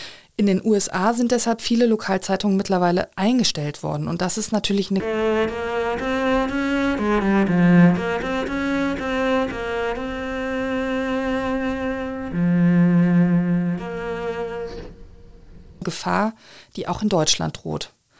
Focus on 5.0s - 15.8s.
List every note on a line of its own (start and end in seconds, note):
5.00 5.49 A3
5.49 5.98 A#3
5.99 6.49 C4
6.49 6.98 C#4
6.98 7.22 G#3
7.22 7.47 G3
7.47 7.96 F3
7.96 8.21 A#3
8.22 8.46 C4
8.47 8.96 C#4
8.99 9.49 C4
9.51 9.96 A#3
9.96 12.31 C4
12.32 13.78 F3
13.78 14.77 A#3